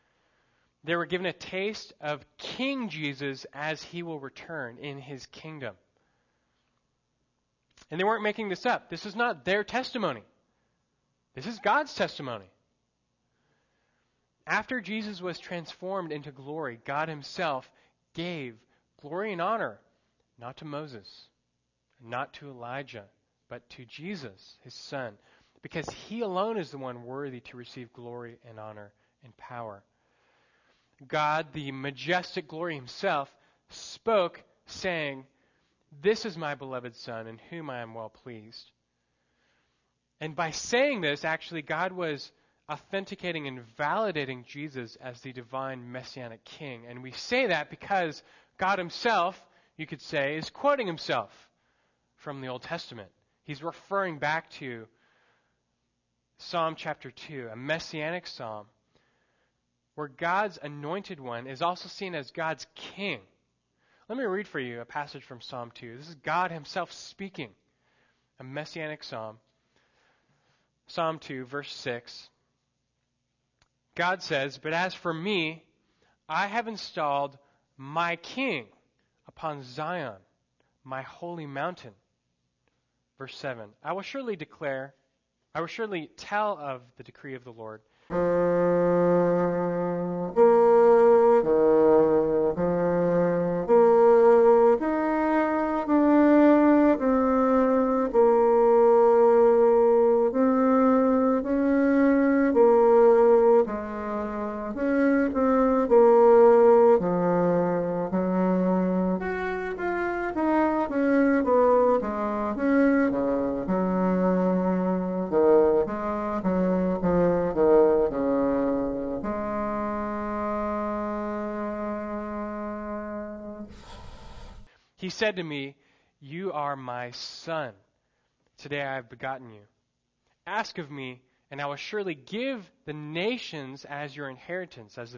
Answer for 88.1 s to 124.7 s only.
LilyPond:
\new Staff \with { instrumentName = "bassoon" } { \time 4/4 \tempo 4 = 54 f2 ais4 dis4 | f4 ais4 dis'4 d'4 | c'4 ais2 c'4 | cis'4 ais4 gis4 cis'8 c'8 |
ais4 f4 fis4 fis'8 f'8 | dis'8 cis'8 b8 gis8 cis'8 cis8 fis4~ | fis8 dis8 gis8 fis8 f8 dis8 cis4 | gis1 | }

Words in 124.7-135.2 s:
He said to me, You are my son. Today I have begotten you. Ask of me, and I will surely give the nations as your inheritance, as the